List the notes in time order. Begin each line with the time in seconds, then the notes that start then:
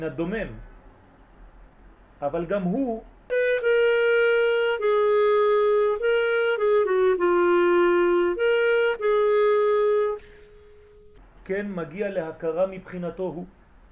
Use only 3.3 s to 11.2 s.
3.30 B4
3.61 A#4
4.79 G#4
5.99 A#4
6.57 G#4
6.85 F#4
7.17 F4
8.36 A#4
8.99 G#4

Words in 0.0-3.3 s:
הדומם, אבל גם הוא,